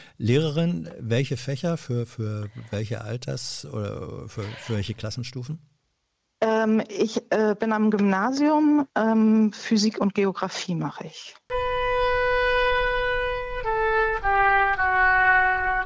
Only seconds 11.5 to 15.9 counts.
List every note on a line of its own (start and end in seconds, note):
11.50 13.64 B4
13.64 14.18 A4
14.22 14.76 G4
14.76 15.85 F#4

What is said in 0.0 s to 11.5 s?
Lehrerin, welche Fächer für, für welche Alters- oder für, für welche Klassenstufen? Ähm, ich äh, bin am Gymnasium, ähm, Physik und Geografie mache ich.